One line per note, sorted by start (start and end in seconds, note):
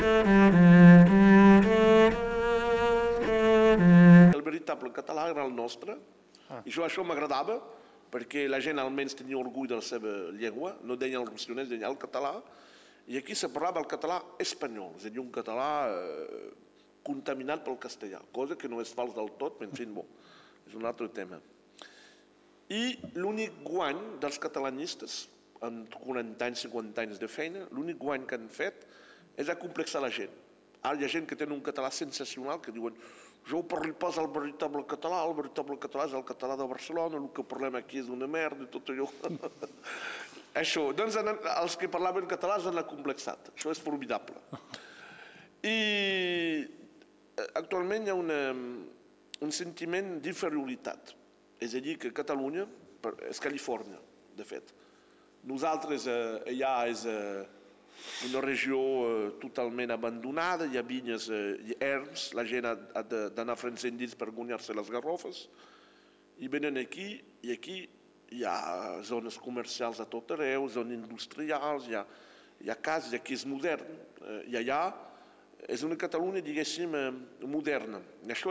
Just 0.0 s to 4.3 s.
0.00 0.25 A3
0.25 0.51 G3
0.51 1.06 F3
1.08 1.63 G3
1.63 2.11 A3
2.11 3.21 A#3
3.26 3.78 A3
3.78 4.33 F3